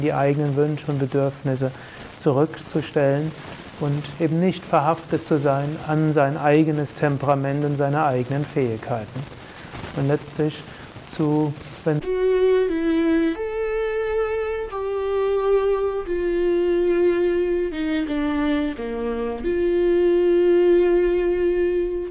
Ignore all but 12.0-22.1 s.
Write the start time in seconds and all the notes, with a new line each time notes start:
12.02 F#4
12.69 E4
13.35 A4
14.70 G4
16.06 F4
17.72 D#4
18.07 D4
18.77 A#3
19.44 F4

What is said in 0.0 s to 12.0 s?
die eigenen Wünsche und Bedürfnisse zurückzustellen und eben nicht verhaftet zu sein an sein eigenes Temperament und seine eigenen Fähigkeiten. Und letztlich zu, wenn